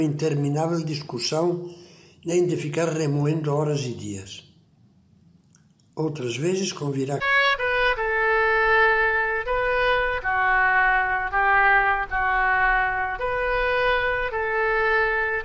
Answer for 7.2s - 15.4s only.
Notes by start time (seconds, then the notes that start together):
7.20 C#5
7.58 B4
7.96 A4
9.46 B4
10.22 F#4
11.30 G4
12.10 F#4
13.19 B4
14.31 A4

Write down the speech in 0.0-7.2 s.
interminável discussão nem de ficar remoendo horas e dias. Outras vezes convirá